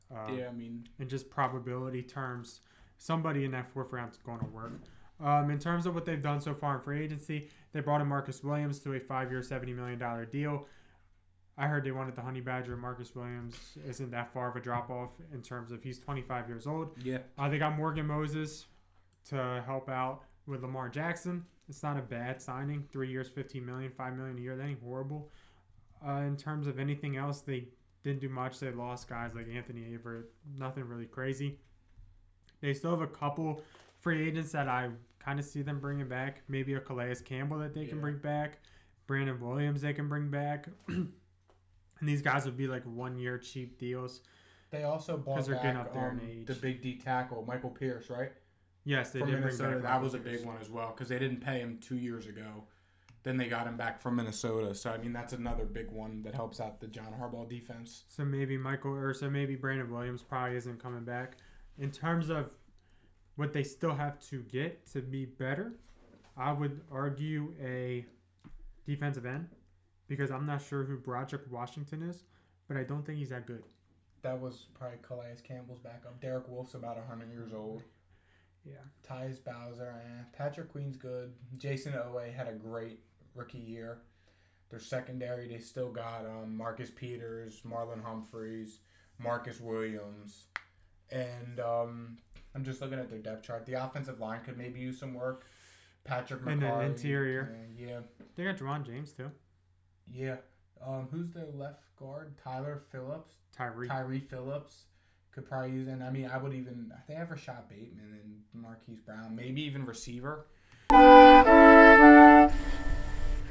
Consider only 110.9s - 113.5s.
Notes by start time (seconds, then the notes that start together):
110.90 B3 D4 B4 G5
111.44 C#4 E4 A4 E5
111.96 D4 F#5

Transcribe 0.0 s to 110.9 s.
Uh, Yeah, I mean in just probability terms, somebody in that fourth round is going to work. Um, in terms of what they've done so far in free agency, they brought in Marcus Williams to a five-year, seventy million dollar deal. I heard they wanted the Honey Badger. Marcus Williams isn't that far of a drop off in terms of he's 25 years old. yeah, Uh, they got Morgan Moses to help out with Lamar Jackson. It's not a bad signing. Three years, fifteen million, five million a year. That ain't horrible. Uh, in terms of anything else, they didn't do much. They lost guys like Anthony Averett. Nothing really crazy. They still have a couple free agents that I kind of see them bringing back. Maybe a Calais Campbell that they can bring back. Brandon Williams they can bring back. and these guys would be like one year cheap deals. They also bought back up there in um, age. the big D tackle Michael Pierce, right? Yes, they from did bring Minnesota. back That was a big one as well because they didn't pay him two years ago. Then they got him back from Minnesota. So I mean that's another big one that helps out the John Harbaugh defense. So maybe Michael or so maybe Brandon Williams probably isn't coming back. In terms of what they still have to get to be better, I would argue a defensive end because I'm not sure who Broderick Washington is, but I don't think he's that good. That was probably Calais Campbell's backup. Derek Wolfe's about 100 years old. Yeah. Tyus Bowser, eh. Patrick Queen's good. Jayson Oweh had a great rookie year. Their secondary, they still got um, Marcus Peters, Marlon Humphreys, Marcus Williams, and um, I'm just looking at their depth chart. The offensive line could maybe use some work. Patrick And the interior. uh, yeah, They got Ja'Wuan James too. yeah. Um, who's the left guard? Tyler Phillips. Tyree. Tyree Phillips could probably use, and I mean, I would even they have Rashod Bateman and Marquise Brown, maybe even receiver.